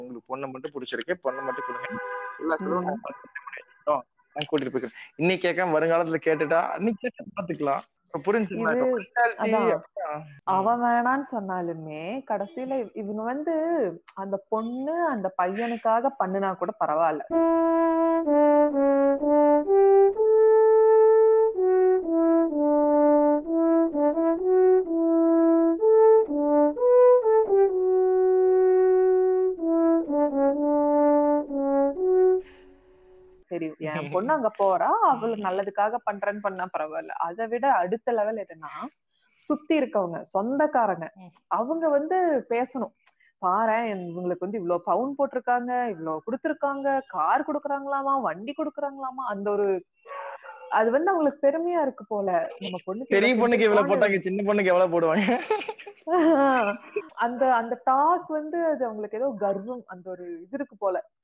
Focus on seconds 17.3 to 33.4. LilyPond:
\new Staff \with { instrumentName = "horn" } { \time 4/4 \tempo 4 = 127 e'2 d'4 cis'4 | d'4 g'4 a'2~ | a'4 fis'4 e'4 d'4~ | d'4 e'4 d'8 e'8 fis'4 |
e'2 a'4 d'4 | b'4 a'8 g'8 fis'2~ | fis'2 e'4 d'8 cis'8 | d'2 cis'4 fis'4 | }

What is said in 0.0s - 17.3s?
உங்களுக்கு பொண்ணு மட்டும் பிடிச்சிருக்கு. பொண்ணு மட்டும் கொடுங்க. கூட்டிட்டு போய்க்கிறேன் இன்னைக்கு கேட்காம வருங்காலத்துல கேட்டுட்டா அன்னைக்கு கேட்டு பாத்துக்கலாம். அவன் வேணான்னு சொன்னாலுமே கடைசியில இவங்க வந்து அந்த பொண்ணு அந்த பையனுக்காக பண்ணுனா கூட பரவாயில்ல.